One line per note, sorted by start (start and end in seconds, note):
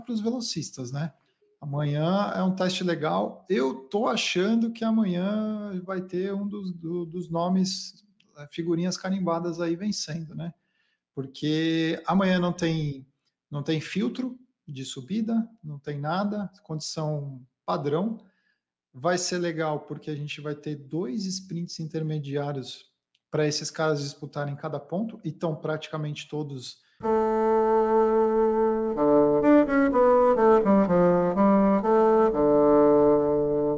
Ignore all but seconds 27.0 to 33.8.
27.02 28.95 A3
28.95 29.41 D3
29.41 29.65 D4
29.66 29.90 C#4
29.92 30.35 B3
30.35 30.59 A3
30.64 30.87 G3
30.87 31.34 F3
31.34 31.82 G3
31.82 32.30 A3
32.32 33.77 D3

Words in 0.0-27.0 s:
para os velocistas, né? Amanhã é um teste legal. Eu tô achando que amanhã vai ter um dos, do, dos nomes, é, figurinhas carimbadas aí vencendo, né? Porque amanhã não tem, não tem filtro de subida, não tem nada, condição padrão. Vai ser legal porque a gente vai ter dois sprints intermediários para esses caras disputarem cada ponto, e estão praticamente todos